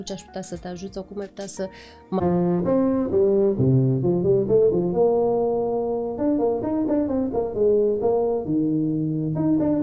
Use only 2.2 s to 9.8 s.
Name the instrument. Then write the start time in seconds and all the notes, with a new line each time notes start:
tuba
2.20 F3
2.64 C4
3.11 G3
3.57 C3
4.03 F3
4.23 G3
4.47 A3
4.72 F3
4.93 A#3
6.18 D4
6.38 A#3
6.62 D#4
6.87 D4
7.08 C4
7.33 A#3
7.54 G#3
8.01 A#3
8.45 D#3
9.35 D#4
9.59 D4